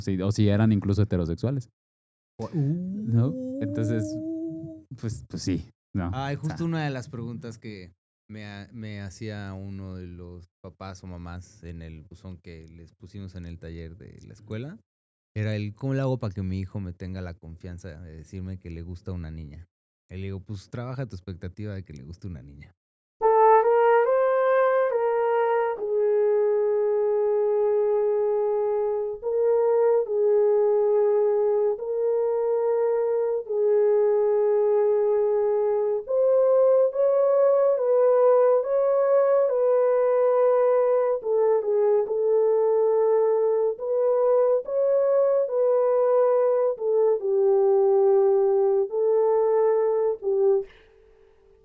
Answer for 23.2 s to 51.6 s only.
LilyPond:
\new Staff \with { instrumentName = "horn" } { \time 4/4 \tempo 4 = 70 a'8 ais'8 c''4 ais'4 gis'4~ | gis'2. ais'4 | gis'2 ais'2 | gis'2. c''4 |
cis''4 b'4 cis''4 b'4~ | b'4 a'8 gis'8 a'2 | b'4 cis''4 b'4. a'8 | g'2 a'4. g'8 | }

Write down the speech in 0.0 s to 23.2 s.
O si, o si eran incluso heterosexuales. ¿No? Entonces, pues, pues sí. No. Ay, o sea, justo una de las preguntas que me, ha- me hacía uno de los papás o mamás en el buzón que les pusimos en el taller de la escuela era el ¿cómo le hago para que mi hijo me tenga la confianza de decirme que le gusta una niña? Y le digo, pues trabaja tu expectativa de que le guste una niña.